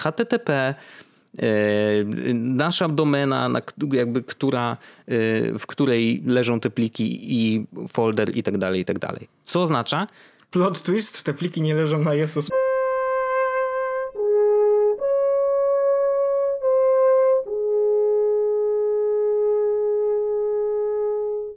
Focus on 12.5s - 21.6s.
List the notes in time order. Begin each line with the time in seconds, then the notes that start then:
12.50 C5
14.15 G#4
14.98 C#5
16.61 C5
17.46 G#4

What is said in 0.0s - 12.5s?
HTTP e, nasza domena, jakby która, e, w której leżą te pliki i folder i tak dalej, i tak dalej. Co oznacza, plot twist, te pliki nie leżą na Jesus.